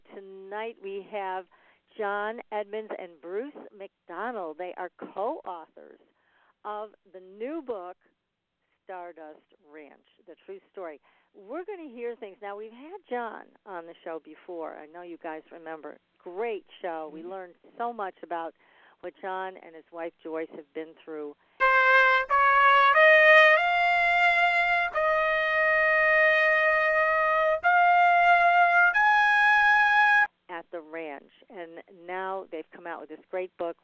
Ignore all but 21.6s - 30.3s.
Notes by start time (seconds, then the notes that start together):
21.60 C5
22.29 C#5
22.94 D#5
23.56 F5
24.93 D#5
27.63 F5
28.93 G#5